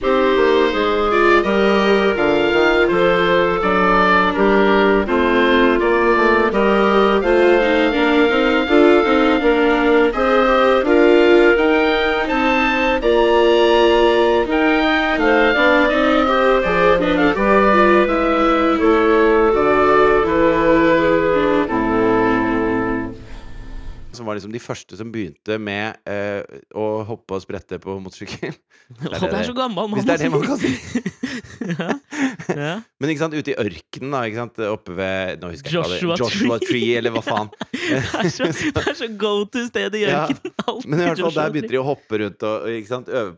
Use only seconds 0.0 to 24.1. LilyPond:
<<
  \new Staff \with { instrumentName = "oboe" } { \time 4/4 \tempo 4 = 83 c''4. d''8 dis''4 f''4 | c''4 d''4 ais'4 c''4 | d''4 dis''4 f''2~ | f''2 dis''4 f''4 |
g''4 a''4 ais''2 | g''4 f''4 dis''4 d''8 dis''16 f''16 | d''4 e''4 cis''4 d''4 | b'2 a'2 | }
  \new Staff \with { instrumentName = "clarinet" } { \time 4/4 g'4 gis'4 ais'2 | a'2 g'4 f'4~ | f'4 ais'4 c''4 ais'4 | a'4 ais'4 c''4 ais'4~ |
ais'4 c''4 d''2 | ais'8 dis''8 c''8 d''4 c''4 b'16 a'16 | b'2 a'2~ | a'4 gis'4 e'2 | }
  \new Staff \with { instrumentName = "viola" } { \time 4/4 dis'4. f'8 g'4 f'4~ | f'4 d'2 c'4 | ais4 g'4 f'8 dis'8 d'8 dis'8 | f'8 dis'8 d'4 gis'8 g'8 f'4 |
dis'2 f'2 | dis'4. d'8 dis'8 g'8 gis'8 d'8 | g'8 f'8 e'2 fis'4 | e'4. d'8 c'2 | }
  \new Staff \with { instrumentName = "bassoon" } { \time 4/4 c'8 ais8 gis4 g4 d8 dis8 | f4 fis4 g4 a4 | ais8 a8 g4 a4 ais8 c'8 | d'8 c'8 ais4 c'4 d'4 |
dis'4 c'4 ais2 | dis'4 a8 b8 c'4 f4 | g4 gis4 a4 d4 | e2 a,2 | }
>>